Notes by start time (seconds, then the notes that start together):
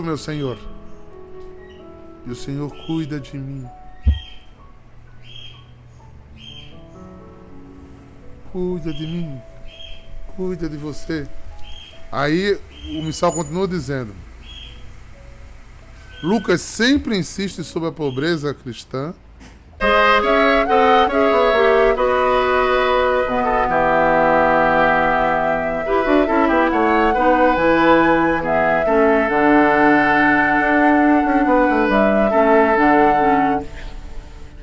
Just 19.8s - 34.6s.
19.80 G#3 G#4 C5 D#5
20.22 C#4 C#5 E5
20.65 C4 A4 D#5 F#5
21.07 C#4 G#4 C#5 E5
21.31 B3
21.52 A#3 G4
21.95 B3 F#4 B4 D#5
23.26 B2 B3
23.44 A4
23.68 E3 G4 E5
25.85 E4 G4 B4
26.04 D4 F#4
26.26 C#4 E4 A4
26.48 B3 G4
26.69 A3 C#5 F#5
27.14 B3 D#4 B4
27.55 E3 E4 G#5
28.40 B3 G#4 E5
28.85 A3 C#4 A4
29.28 D3 D4 F#5
30.59 D4
31.24 C#4
31.45 B3 B4
31.69 A3
31.88 G3 E5
32.30 A3 C#4 A4
32.74 D3 D4 F#5
33.17 C#4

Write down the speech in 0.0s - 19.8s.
meu Senhor e o Senhor cuida de mim. Cuida de mim, cuida de você. Aí o missal continua dizendo: Lucas sempre insiste sobre a pobreza cristã,